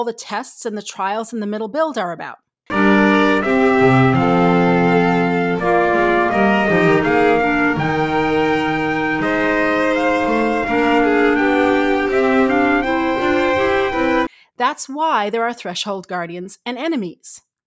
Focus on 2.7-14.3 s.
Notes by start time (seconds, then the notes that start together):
2.70 G3 D4 A#4 D5
3.42 C4 G4 E5
3.81 C3
4.13 F3 F5
4.19 A4
5.58 A#3 F4 D5
5.93 G#3
6.29 G3 A#4 D#5
6.67 F3 D#4 G4
6.86 D#3
7.03 A#3 G#4 F5
7.40 D4 A#4
7.76 D#3 D#4 G5
9.19 G#3 C5 D#5
9.94 F5
10.26 A3
10.66 A#3 D4 A#4
11.03 G#4
11.35 B3 G4 G5
12.07 C4 E5
12.47 D4 F5
12.82 E4 C5 G5
13.17 D4 F4
13.55 E4 G4
13.91 C4 E4 B4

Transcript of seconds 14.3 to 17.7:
That's why there are threshold guardians and enemies.